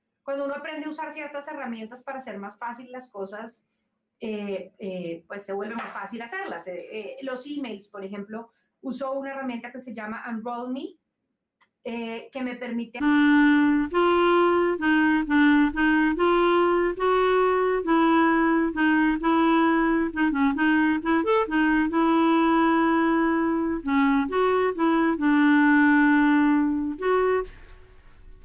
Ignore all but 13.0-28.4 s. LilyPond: \new Staff \with { instrumentName = "clarinet" } { \time 4/4 \tempo 4 = 133 d'2 f'2 | dis'4 d'4 dis'4 f'4~ | f'8. fis'2 e'4~ e'16~ | e'8. dis'4 e'2 dis'16~ |
dis'16 cis'8 dis'4 e'8 a'8 dis'4 e'16~ | e'1 | cis'4 fis'4 e'4 d'4~ | d'2. fis'4 | }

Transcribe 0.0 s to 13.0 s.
cuando uno aprende a usar ciertas herramientas para hacer más fácil las cosas, eh, pues se vuelve más fácil hacerlas. los emails, por ejemplo, uso una herramienta que se llama Unroll Me, que me permite